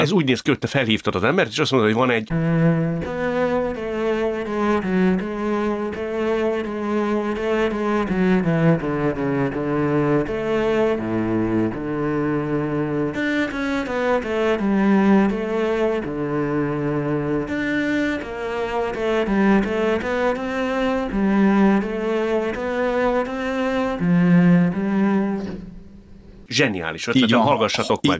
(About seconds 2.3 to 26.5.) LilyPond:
\new Staff \with { instrumentName = "cello" } { \time 4/4 \tempo 4 = 83 e4 b4 a4 gis8 fis8 | gis4 a4 gis4 a8 gis8 | fis8 e8 d8 cis8 d4 a4 | a,4 d2 d'8 cis'8 |
b8 a8 g4 a4 d4~ | d4 d'4 ais4 a8 g8 | a8 b8 c'4 g4 a4 | b4 c'4 f4 g4 | }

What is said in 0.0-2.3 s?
Ez úgy néz ki, hogy te felhívtad az embert, és azt mondod, hogy van egy